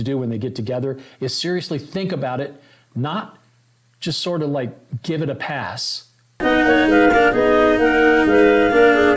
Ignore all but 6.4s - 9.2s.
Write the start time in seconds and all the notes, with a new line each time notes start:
6.40 B3 D#4 D#5 F#5
6.64 A#3 C#5
6.85 G#3 B4 F5
7.07 A#3 A#4
7.13 D4
7.32 B3 D#4 G#4 D#5
7.77 A#3 A#4 F#5
8.25 G#3 B4 F5
8.71 A#3 D4 A#4
8.94 G#4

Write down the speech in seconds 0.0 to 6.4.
to do when they get together is seriously think about it, not just sort of like give it a pass